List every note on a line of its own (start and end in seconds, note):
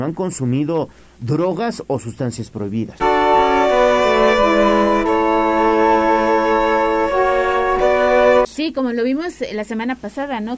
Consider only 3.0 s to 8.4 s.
3.00 3.33 D4
3.00 4.34 F#4
3.00 3.67 A4
3.00 5.05 D5
3.37 3.70 C#4
3.69 4.03 B3
3.69 5.04 B4
4.03 4.37 A3
4.37 5.05 G#3
4.37 7.10 E4
5.04 7.08 A3
5.04 7.09 A4
5.04 7.78 C#5
7.08 7.76 A#3
7.08 8.45 F#4
7.08 7.77 C#5
7.78 8.45 B3
7.78 8.45 B4
7.78 8.45 D5